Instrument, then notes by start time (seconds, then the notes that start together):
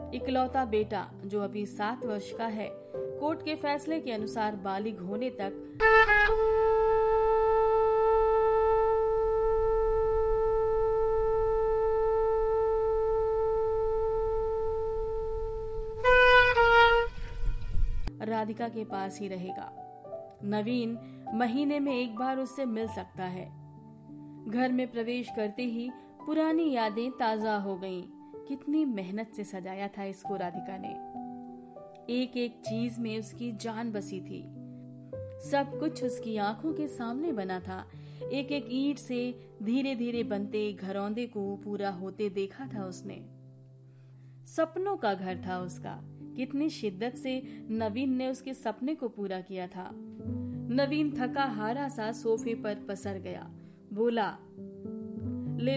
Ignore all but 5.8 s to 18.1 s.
oboe
5.80 A4
6.07 G#4
6.28 A4
16.03 B4
16.55 A#4